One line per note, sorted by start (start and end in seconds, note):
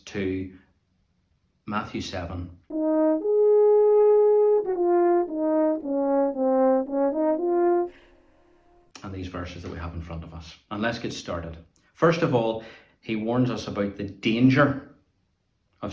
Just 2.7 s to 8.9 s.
2.70 3.20 D#4
3.20 4.64 G#4
4.64 4.75 F#4
4.75 5.27 F4
5.28 5.80 D#4
5.82 6.33 C#4
6.33 6.85 C4
6.86 7.12 C#4
7.12 7.37 D#4
7.37 7.90 F4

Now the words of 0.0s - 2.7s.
to Matthew 7